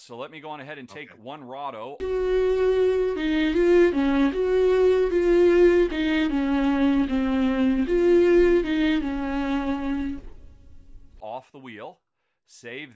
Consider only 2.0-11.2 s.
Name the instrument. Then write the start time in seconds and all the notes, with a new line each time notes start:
viola
2.00 F#4
3.16 D#4
3.54 F4
3.92 C#4
4.32 F#4
5.10 F4
5.91 D#4
6.29 C#4
7.08 C4
7.87 F4
8.63 D#4
9.01 C#4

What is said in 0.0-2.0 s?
So let me go on ahead and take Okay. one Rahdo